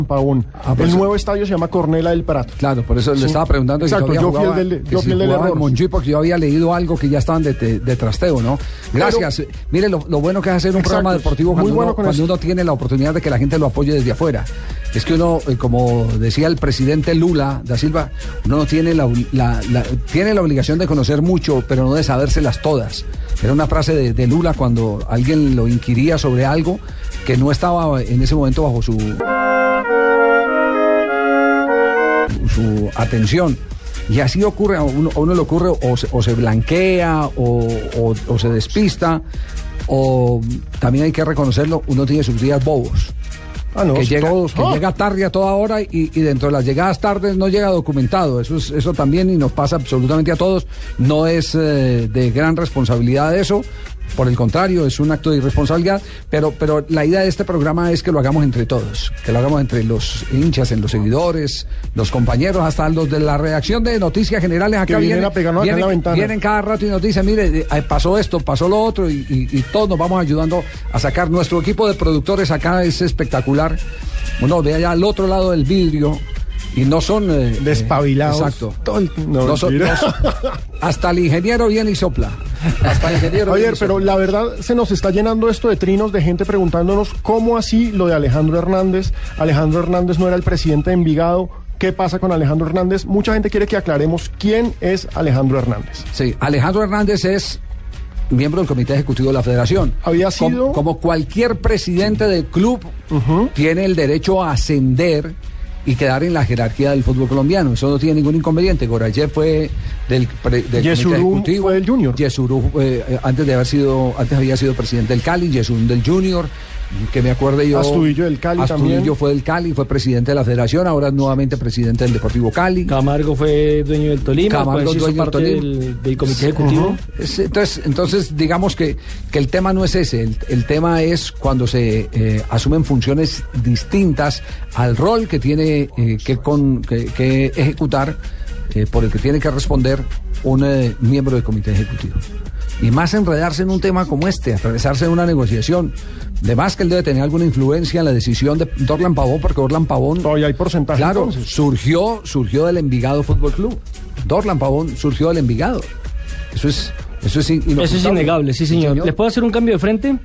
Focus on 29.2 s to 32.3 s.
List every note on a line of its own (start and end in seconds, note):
29.20 29.85 G#3
29.20 29.84 C4
29.20 29.81 F5
29.26 29.83 C5
29.83 30.43 A#3
29.83 30.45 C#4
29.83 30.74 A#4
29.83 30.16 F#5
30.16 30.46 F5
30.43 31.04 C4
30.43 31.06 D#4
30.43 31.06 D#5
30.74 31.64 G#4
31.05 31.66 C#4
31.05 31.96 C#4
31.05 31.67 F5
31.66 32.26 A#3
31.66 31.96 A#4
31.66 32.27 F#5
31.96 32.27 D#4
31.96 32.26 C5